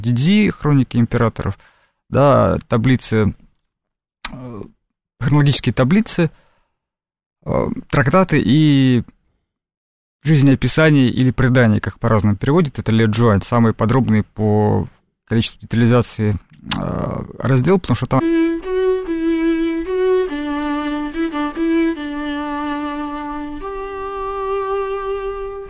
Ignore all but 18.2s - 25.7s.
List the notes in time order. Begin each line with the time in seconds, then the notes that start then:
18.20 E4
18.63 F#4
19.06 E4
19.85 F#4
20.29 D4
21.14 E4
21.31 D4
21.56 E4
21.95 D4
23.60 G4